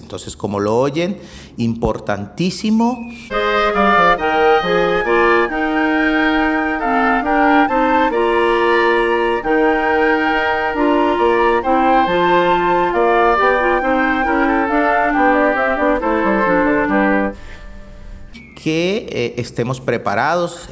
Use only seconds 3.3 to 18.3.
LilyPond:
<<
  \new Staff \with { instrumentName = "flute" } { \time 4/4 \tempo 4 = 137 dis''4 f''4 g''4 gis''4~ | gis''4 g''2. | f''4 g''4 a''4 ais''4~ | ais''2 g''2~ |
g''4 ais''2 g''4 | a''2 f''4 g''4~ | g''2 f''4 g''8 d''8 | e''8 d''8 c''2 b'4 | }
  \new Staff \with { instrumentName = "oboe" } { \time 4/4 c''4 d''4 dis''2 | d''4 ais'2. | a'4 ais'4 c''4 d''4~ | d''2 ais'2~ |
ais'2 d''4 c''4~ | c''2 d''2 | c''4 ais'8 a'4. g'4~ | g'4 a'2 g'4 | }
  \new Staff \with { instrumentName = "clarinet" } { \time 4/4 gis'2 ais'4 gis'4 | f'4 dis'2. | c'4 d'4 dis'4 f'4~ | f'2 dis'2~ |
dis'4 f'2 e'4 | f'2. g'8 f'8 | dis'4 e'4 d'2 | c'8 d'8 e'4 d'2 | }
  \new Staff \with { instrumentName = "bassoon" } { \time 4/4 gis4 g8 f8 dis4 f4 | ais4 dis'2.~ | dis'4 d'4 c'4 ais4~ | ais2 dis2 |
dis'4 d'4 ais4 c'4 | f2 ais4 b4 | c'4 cis'4 d'4 b4 | c'8 b8 a8 g8 f8 d8 g4 | }
>>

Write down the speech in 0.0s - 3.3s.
Entonces, como lo oyen, importantísimo